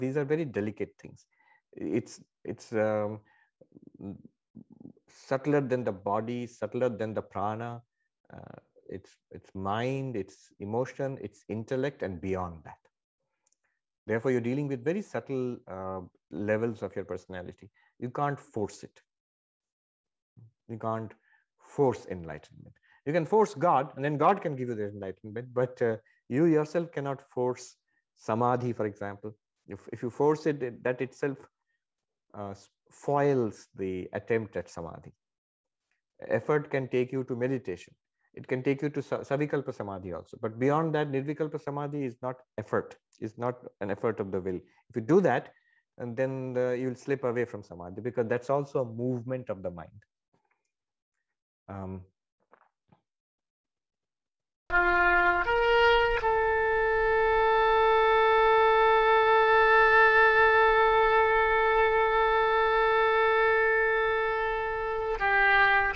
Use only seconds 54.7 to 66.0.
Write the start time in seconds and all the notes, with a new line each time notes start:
54.70 F4
55.45 A#4
56.22 A4
65.19 G4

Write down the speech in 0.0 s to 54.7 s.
these are very delicate things. It's it's um, subtler than the body, subtler than the prana. Uh, it's it's mind, it's emotion, it's intellect, and beyond that. Therefore, you're dealing with very subtle uh, levels of your personality. You can't force it. You can't force enlightenment. You can force God, and then God can give you the enlightenment, but uh, you yourself cannot force samadhi, for example. If, if you force it, that itself uh, foils the attempt at samadhi. Effort can take you to meditation. It can take you to savikalpa samadhi also. But beyond that, nirvikalpa samadhi is not effort, is not an effort of the will. If you do that, and then the, you'll slip away from samadhi because that's also a movement of the mind. Um,